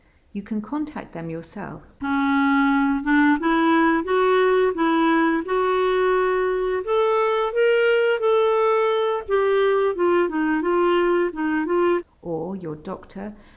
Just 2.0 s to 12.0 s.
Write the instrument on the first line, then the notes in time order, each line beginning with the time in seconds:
clarinet
2.01 C#4
3.03 D4
3.39 E4
4.03 F#4
4.74 E4
5.45 F#4
6.84 A4
7.52 A#4
8.19 A4
9.28 G4
9.95 F4
10.28 D#4
10.61 F4
11.33 D#4
11.65 F4